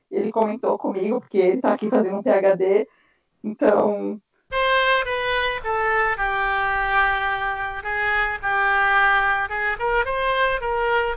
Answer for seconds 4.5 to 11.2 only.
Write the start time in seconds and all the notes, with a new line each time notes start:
4.51 C5
5.05 B4
5.64 A4
6.17 G4
7.83 G#4
8.42 G4
9.48 G#4
9.79 A#4
10.05 C5
10.60 A#4